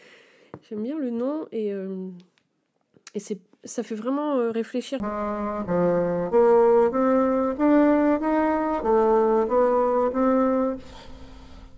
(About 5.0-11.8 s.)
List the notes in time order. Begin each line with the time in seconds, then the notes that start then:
5.00 G#3
5.66 F3
6.30 A#3
6.91 C4
7.57 D4
8.20 D#4
8.83 A3
9.47 B3
10.12 C4